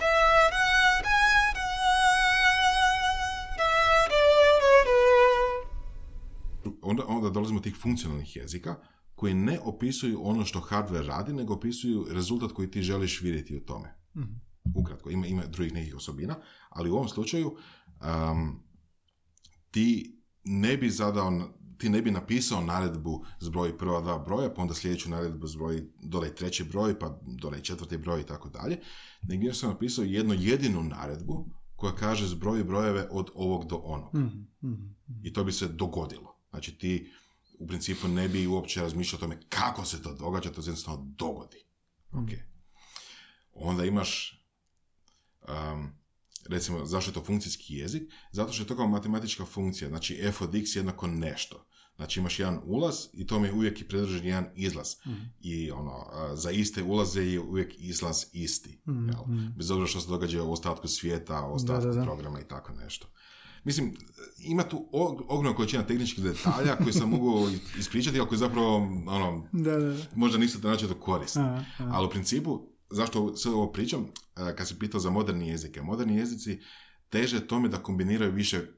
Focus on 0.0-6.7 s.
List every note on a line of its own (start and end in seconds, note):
0.00 0.51 E5
0.51 1.02 F#5
1.03 1.54 G#5
1.54 3.57 F#5
3.57 4.09 E5
4.10 4.60 D5
4.60 4.85 C#5
4.85 5.62 B4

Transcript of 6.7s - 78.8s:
onda, onda dolazimo do tih funkcionalnih jezika, koji ne opisuju ono što hardware radi, nego opisuju rezultat koji ti želiš vidjeti u tome. mm Ukratko, ima, ima drugih nekih osobina, ali u ovom slučaju um, ti ne bi zadao, ti ne bi napisao naredbu zbroji prva dva broja, pa onda sljedeću naredbu zbroji dodaj treći broj, pa dodaj četvrti broj i tako dalje, nego sam napisao jednu jedinu naredbu koja kaže zbroji brojeve od ovog do onog. mm I to bi se dogodilo. Znači ti u principu ne bi uopće razmišljao o tome kako se to događa, to se jednostavno dogodi. Ok. Onda imaš, um, recimo, zašto je to funkcijski jezik? Zato što je to kao matematička funkcija, znači f od x jednako nešto. Znači imaš jedan ulaz i to je uvijek i predržen jedan izlaz. Mhm. I ono, za iste ulaze je uvijek izlaz isti. mm Jel? Mhm. Bez obzira što se događa u ostatku svijeta, u ostatku programa i tako nešto. Mislim, ima tu ogromna količina tehničkih detalja koji sam mogu ispričati, ali koji zapravo ono, da, da, možda nisu da to korisni. Ali u principu, zašto sve ovo pričam, kad se pitao za moderni jezike. Moderni jezici teže tome da kombiniraju više